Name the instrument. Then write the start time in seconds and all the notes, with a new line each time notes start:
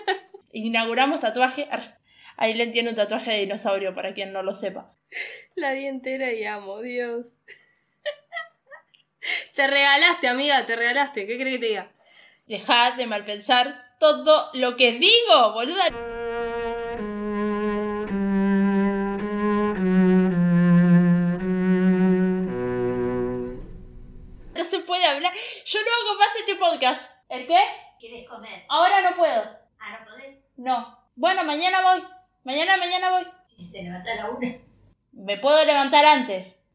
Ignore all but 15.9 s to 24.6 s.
cello
15.90 A#3
16.98 G#3
18.10 G3
19.20 G#3
19.75 F#3
20.30 F3
21.38 F#3
22.47 B2